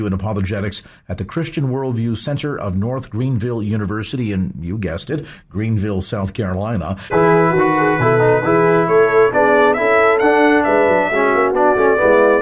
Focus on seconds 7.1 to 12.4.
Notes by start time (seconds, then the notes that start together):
7.10 E3 E4 G#4 B4
7.50 D#3 F#4
7.58 F#4
7.77 G#4
7.98 B2 E4 A4
8.20 D#4
8.42 E3 E4 G#4
8.87 A3 A4 C#5
9.32 B3 D4 G#4 D5
9.73 C#4 E4 A4 E5
10.18 D4 F#5
10.63 G#3 B4 E5
10.87 F#3
11.10 G#3 C#4 F#4
11.34 A#3
11.52 B3 D4 D5
11.76 A3 C#4
11.96 G#3 B3 E4